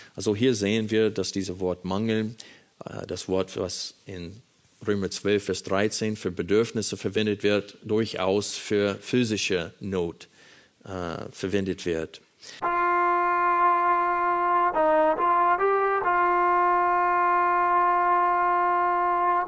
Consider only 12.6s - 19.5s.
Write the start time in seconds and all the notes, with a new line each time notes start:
12.62 F4
14.74 D#4
15.17 F4
15.58 G4
16.04 F4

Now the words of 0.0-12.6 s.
Also hier sehen wir, dass dieses Wort Mangel, äh, das Wort, was in Römer 12, Vers 13 für Bedürfnisse verwendet wird, durchaus für physische Not äh, verwendet wird.